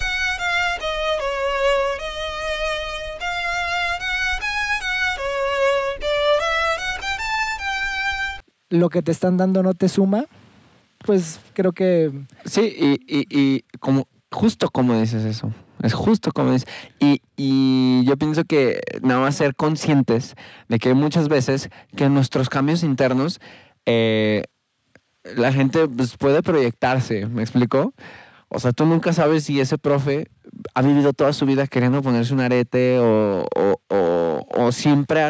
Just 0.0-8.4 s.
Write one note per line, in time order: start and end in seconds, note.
0.00 0.38 F#5
0.38 0.78 F5
0.80 1.19 D#5
1.19 1.98 C#5
1.98 3.18 D#5
3.20 3.99 F5
3.99 4.39 F#5
4.41 4.80 G#5
4.80 5.17 F#5
5.17 5.97 C#5
6.01 6.40 D5
6.40 6.78 E5
6.78 6.98 F#5
7.01 7.18 G5
7.18 7.58 A5
7.58 8.38 G5